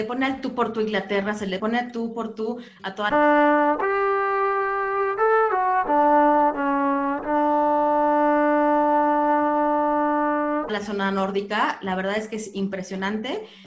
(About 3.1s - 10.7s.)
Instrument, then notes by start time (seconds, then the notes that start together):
trombone
3.10 D4
3.81 G4
5.17 A4
5.51 F#4
5.86 D4
6.54 C#4
7.23 D4